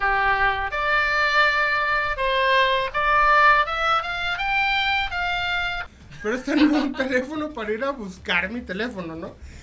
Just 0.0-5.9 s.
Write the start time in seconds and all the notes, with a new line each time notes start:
0.00 G4
0.71 D5
2.17 C5
2.93 D5
3.66 E5
4.02 F5
4.37 G5
5.10 F5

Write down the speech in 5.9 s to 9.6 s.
Préstenme un teléfono para ir a buscar mi teléfono, ¿no?